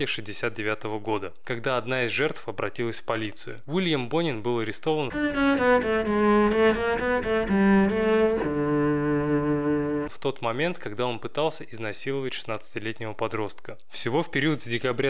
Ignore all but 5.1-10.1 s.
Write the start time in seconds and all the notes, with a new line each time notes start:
5.12 D4
5.34 C#4
5.58 B3
5.82 A3
6.05 G#3
6.52 A3
6.74 A#3
6.99 B3
7.23 A3
7.49 G3
7.89 A3
8.44 D3